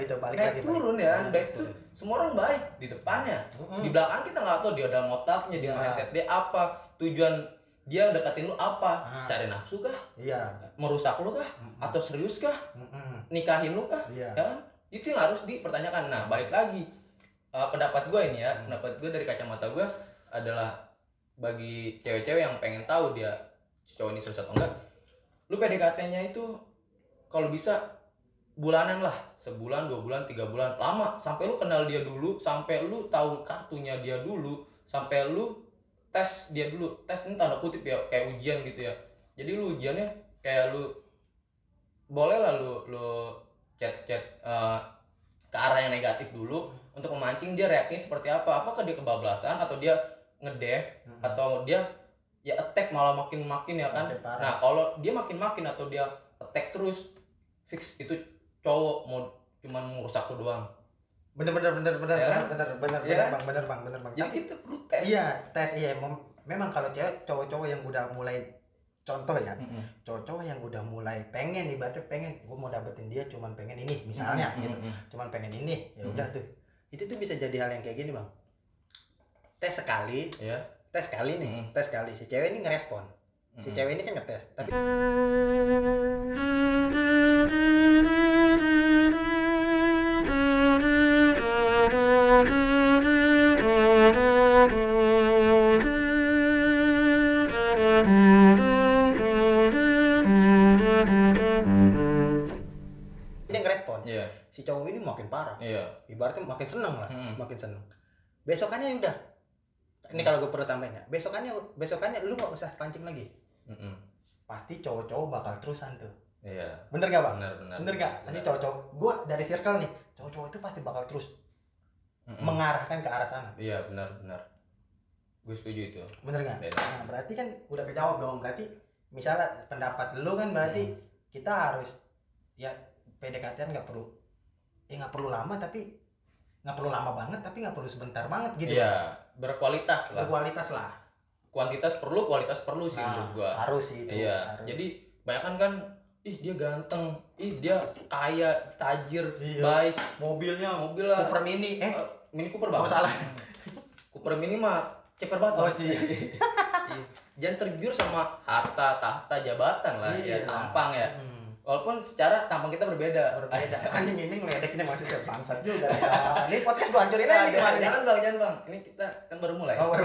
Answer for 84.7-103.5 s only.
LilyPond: \new Staff \with { instrumentName = "cello" } { \time 4/4 \tempo 4 = 108 b2. cis'4 | d'4 dis'4 e'4 dis'4 | e'2 cis'4 d'4 | ais4 b4 cis'4 d'4 |
a4 b4 a2 | d'2. ais8 a8 | g4 c'4 a4 d'4 | g4 a8 g8 a8 g,8 d4 | }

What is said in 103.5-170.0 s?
dia ngerespon. Iya. Si cowok ini makin parah. Iya. Ibaratnya makin seneng lah Mm. makin seneng. Besokannya udah. Ini kalau gue perlu tambahin ya. Besokannya besokannya lu nggak usah pancing lagi. Mm-mm. pasti cowok-cowok bakal terusan tuh iya. Bener gak bang benar benar bener gak pasti cowok-cowok gue dari circle nih cowok-cowok itu pasti bakal terus Mm-mm. mengarahkan ke arah sana. Iya benar benar gue setuju itu. Bener gak Beda. nah berarti kan udah kejawab dong. Berarti misalnya pendapat lu kan berarti Hmm. kita harus ya PDKT nggak perlu ya nggak perlu lama tapi nggak perlu lama banget tapi nggak perlu sebentar banget gitu. Iya berkualitas lah. Berkualitas lah. Kuantitas perlu kualitas perlu sih Nah, menurut gua. harus sih itu iya harus. jadi banyak kan kan ih dia ganteng ih dia kaya tajir Iya. baik mobilnya mobil lah Cooper Mini eh Eh, mini Cooper oh, bang salah Cooper mini mah ceper banget oh iya Iya. jangan tergiur sama harta tahta jabatan lah Iya. ya tampang ya Hmm. walaupun secara tampang kita berbeda berbeda anjing ini ngeledekinnya maksudnya bangsat juga ya. ini podcast gua hancurin Nah, aja jangan, kemarin jangan bang, jangan bang. Ini kita kan baru mulai. oh baru